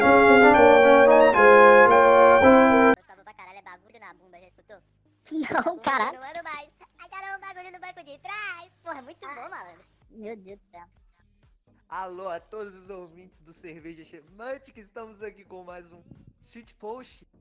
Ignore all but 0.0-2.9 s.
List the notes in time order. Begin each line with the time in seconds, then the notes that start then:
0.00 C#4 G#4 F5
0.27 C4
0.41 D4
0.54 A#3 C#5 G5
0.81 C#4
1.06 D#4 G#5
1.20 A#5
1.34 G#3 F4 C5 G#5
1.86 A#3 C#5 G5
2.42 C4 E4 C5
2.70 A#4